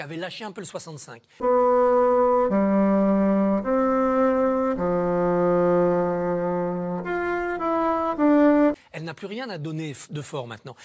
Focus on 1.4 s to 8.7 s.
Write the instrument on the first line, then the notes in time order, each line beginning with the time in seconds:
bassoon
1.40 B3
2.49 G3
3.63 C4
4.77 F3
7.03 F4
7.59 E4
8.17 D4